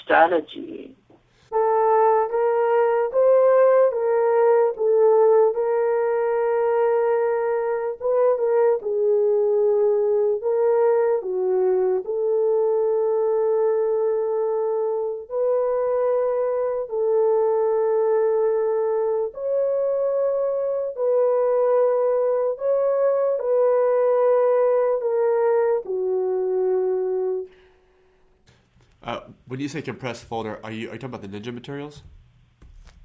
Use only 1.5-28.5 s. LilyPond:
\new Staff \with { instrumentName = "horn" } { \time 4/4 \tempo 4 = 74 a'4 ais'4 c''4 ais'4 | a'4 ais'2. | b'8 ais'8 gis'2 ais'4 | fis'4 a'2.~ |
a'4 b'2 a'4~ | a'2 cis''2 | b'2 cis''4 b'4~ | b'4 ais'4 fis'2 | }